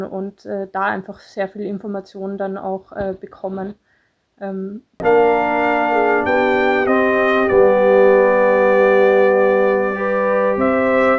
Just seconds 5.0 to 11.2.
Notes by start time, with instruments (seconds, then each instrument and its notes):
5.00 tuba A#3, trombone D4, horn A#4, trumpet F5
5.92 horn G#4
6.24 tuba B3, horn G4, trumpet G5
6.86 tuba C4, trombone C4, trumpet D#5
7.47 tuba G3, trombone B3, trumpet D5
9.94 trombone G4, horn B4
10.56 tuba C4, horn C5, trumpet E5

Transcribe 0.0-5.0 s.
und äh, da einfach sehr viel Informationen dann auch äh, bekommen. Ähm,